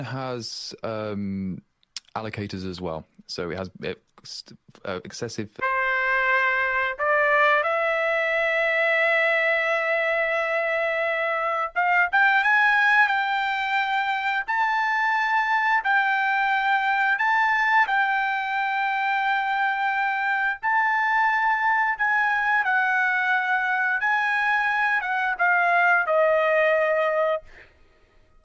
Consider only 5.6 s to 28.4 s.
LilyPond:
\new Staff \with { instrumentName = "trumpet" } { \time 4/4 \tempo 4 = 88 c''2 d''4 e''4~ | e''1~ | e''4 f''8 g''8 gis''4 g''4~ | g''4 a''2 g''4~ |
g''4 a''4 g''2~ | g''2 a''2 | gis''4 fis''2 gis''4~ | gis''8 fis''8 f''4 dis''2 | }